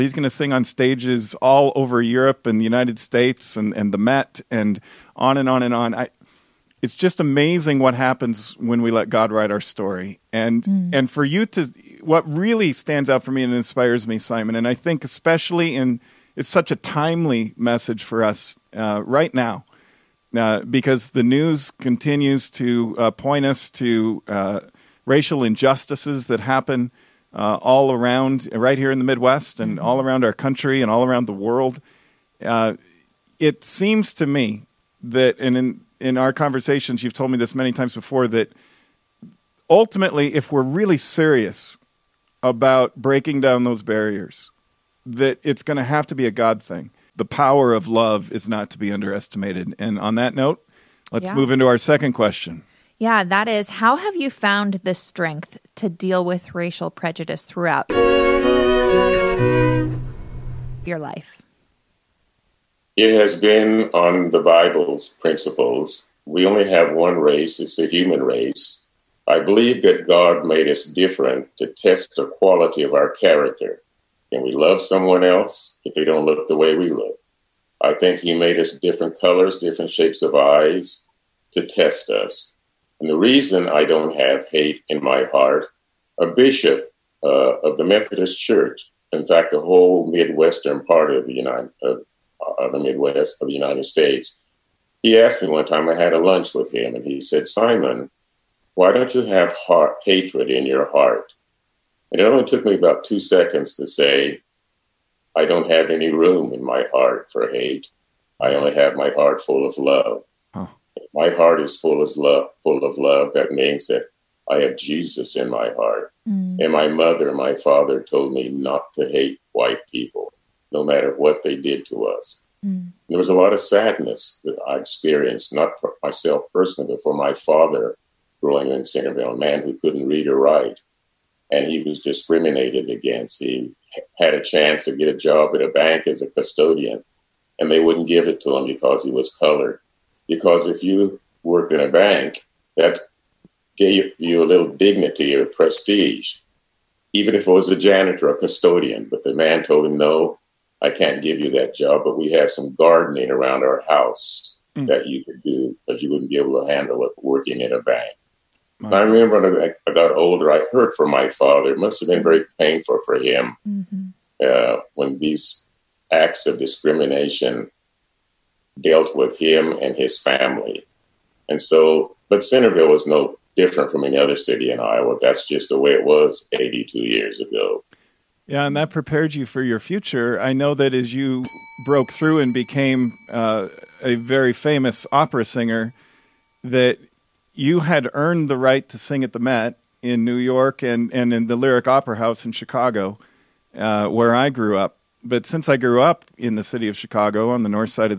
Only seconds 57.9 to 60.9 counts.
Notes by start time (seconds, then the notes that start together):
57.90 A#3 C#4 F#4 C#5
58.41 B3 D#5
58.64 B3
58.87 F#3 C#5
59.15 A#3
59.37 B2 D#4 B4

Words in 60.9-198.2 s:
your life? It has been on the Bible's principles. We only have one race, it's the human race. I believe that God made us different to test the quality of our character. Can we love someone else if they don't look the way we look? I think He made us different colors, different shapes of eyes to test us. And the reason I don't have hate in my heart a bishop uh, of the Methodist Church, in fact, the whole Midwestern part of the United, uh, uh, the Midwest of the United States. He asked me one time, I had a lunch with him, and he said, Simon, why don't you have heart, hatred in your heart? And it only took me about two seconds to say, I don't have any room in my heart for hate. I only have my heart full of love. Huh. My heart is full of love, full of love. That means that I have Jesus in my heart. Mm. And my mother and my father told me not to hate white people, no matter what they did to us. Mm. There was a lot of sadness that I experienced, not for myself personally, but for my father growing in Centerville, a man who couldn't read or write. And he was discriminated against. He had a chance to get a job at a bank as a custodian, and they wouldn't give it to him because he was colored. Because if you worked in a bank, that gave you a little dignity or prestige, even if it was a janitor or custodian. But the man told him, No, I can't give you that job, but we have some gardening around our house mm. that you could do because you wouldn't be able to handle it working in a bank. I remember when I got older, I heard from my father. It must have been very painful for him mm-hmm. uh, when these acts of discrimination dealt with him and his family. And so, but Centerville was no different from any other city in Iowa. That's just the way it was 82 years ago. Yeah, and that prepared you for your future. I know that as you broke through and became uh, a very famous opera singer, that you had earned the right to sing at the Met in New York and, and in the Lyric Opera House in Chicago, uh, where I grew up. But since I grew up in the city of Chicago on the north side of